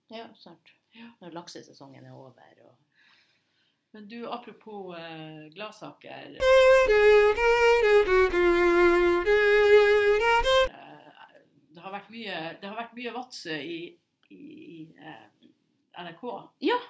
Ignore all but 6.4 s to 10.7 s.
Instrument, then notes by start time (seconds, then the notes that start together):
violin
6.40 C5
6.87 G#4
7.36 A#4
7.82 G#4
8.06 F#4
8.32 F4
9.25 G#4
10.19 A#4
10.43 C5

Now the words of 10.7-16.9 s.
Eh, det har vært mye, det har vært mye Vadsø i, i, i eh, NRK. Ja.